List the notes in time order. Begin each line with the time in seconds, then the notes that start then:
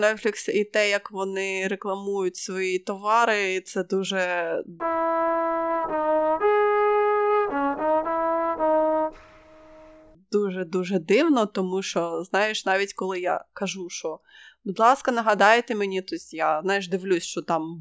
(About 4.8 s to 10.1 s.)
4.80 E4
5.88 D#4
6.40 G#4
7.50 C#4
7.78 D#4
8.04 E4
8.57 D#4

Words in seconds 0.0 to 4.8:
Netflix і те, як вони рекламують свої товари. І це дуже